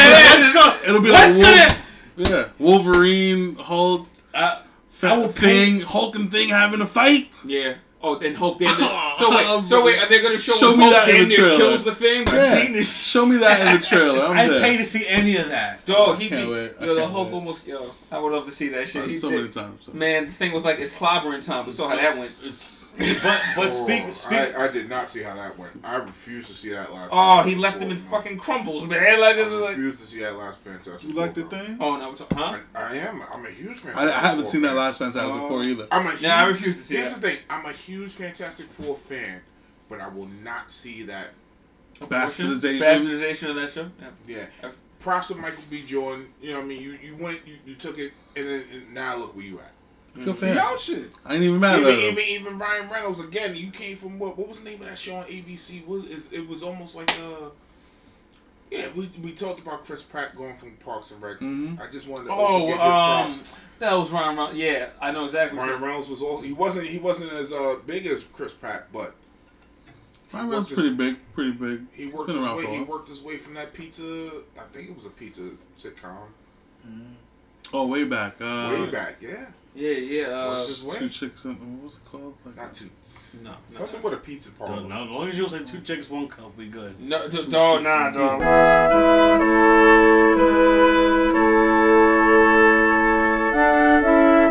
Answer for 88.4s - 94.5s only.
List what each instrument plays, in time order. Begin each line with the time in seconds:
88.40 bassoon E3, clarinet B3, oboe G#4, flute E5
88.89 bassoon G#3, clarinet E4, oboe B4
89.39 bassoon A3, oboe A4, flute C#5
90.35 bassoon G#3, flute B4, oboe B4
91.32 bassoon A3, oboe A4, flute C#5
93.52 bassoon D4, clarinet D4, flute F#5
94.00 bassoon C#4, clarinet E4, flute E5